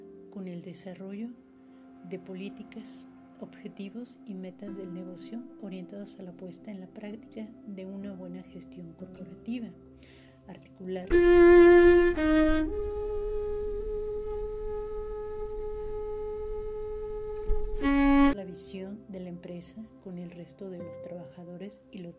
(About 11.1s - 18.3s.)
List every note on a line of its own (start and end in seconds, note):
11.11 12.15 F4
12.16 12.66 D#4
12.66 17.81 G#4
17.81 18.33 C#4